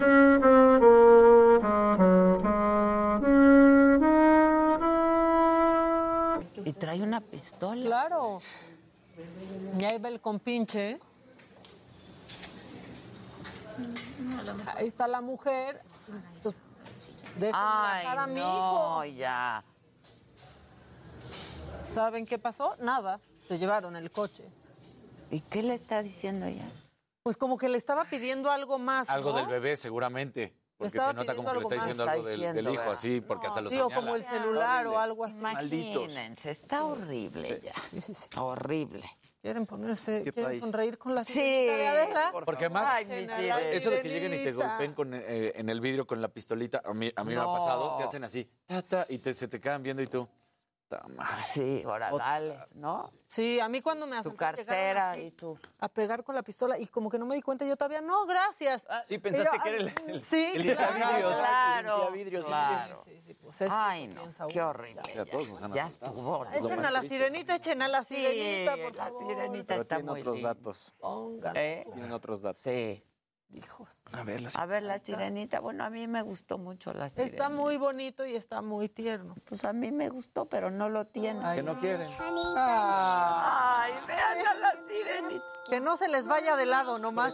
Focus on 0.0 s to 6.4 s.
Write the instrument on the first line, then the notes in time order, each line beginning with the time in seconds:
bassoon
0.00 C#4
0.41 C4
0.80 A#3
1.61 G#3
1.97 F#3
2.43 G#3
3.20 C#4
3.99 D#4
4.79 E4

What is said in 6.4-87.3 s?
Y trae una pistola. Claro. Y ahí va el compinche. Ahí está la mujer. Pues, Ay, a mi no, hijo. ya. ¿Saben qué pasó? Nada. Se llevaron el coche. ¿Y qué le está diciendo ella? Pues como que le estaba pidiendo algo más. Algo ¿no? del bebé, seguramente. Porque se nota como que le está diciendo más. algo del, hijo, así, porque hasta lo Digo, como el celular o algo así. Imagínense, está horrible ya. Sí, sí, sí. Horrible. Quieren ponerse, ¿Qué quieren país? sonreír con la Sí, de Adela. Porque además, Ay, eso de que lleguen y te golpeen con, eh, en el vidrio con la pistolita, a mí, a mí me ha pasado, te hacen así, ta, ta, y te- se te quedan viendo y tú. Sí, ahora dale, ¿no? Sí, a mí cuando me Tu asaltaron llegaron cartera así y tú. a pegar con la pistola y como que no me di cuenta yo todavía, no, gracias. Sí, pensaste Pero, que era el, ah, el, sí, el claro. Claro, El sí. claro. Sí, sí, pues es Ay, no, qué horrible. Sí, a todos nos han Ya estuvo. Echen a la sirenita, echen a la Sí, sirenita, por la favor. sirenita Pero está tienen muy otros linda. datos. Pongan. ¿Eh? Tienen otros datos. Sí. Hijos. A ver, las- A ver, la sirenita. Bueno, a mí me gustó mucho la sirenita. Está muy bonito y está muy tierno. Pues a mí me gustó, pero no lo tiene. Que no quieren. Ah, Ay, vean a la sirenita. que no se les vaya de lado nomás.